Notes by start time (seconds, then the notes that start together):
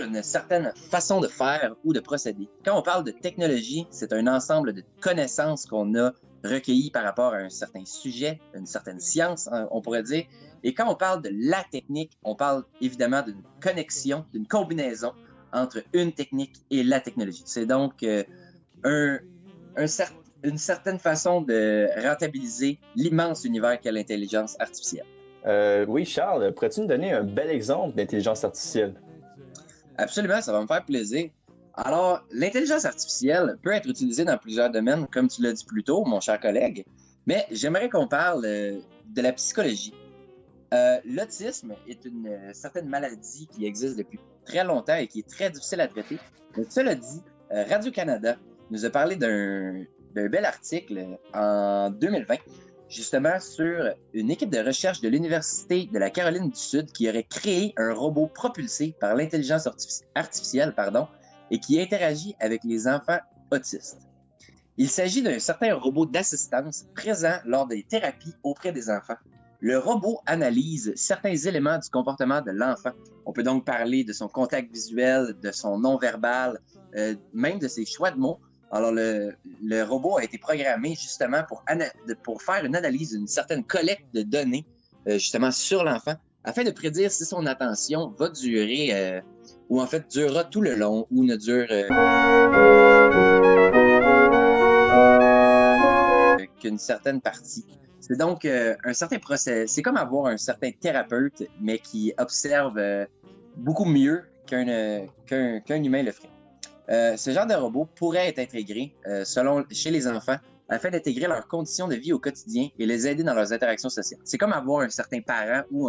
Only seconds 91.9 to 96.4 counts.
91.90 A#3 C#4 A#4 F#5
92.51 G#3 B4 F5
93.10 F#3 A#4 F#5
93.42 G#5
93.56 E5
93.72 B3 D#4 F#4 D#5
94.00 C#4 G#4 F5
94.29 A#3 A#4 F#5
94.60 F#4
94.89 B3 D#5
95.19 G#5
95.77 C#4 F4 C#5
96.08 B4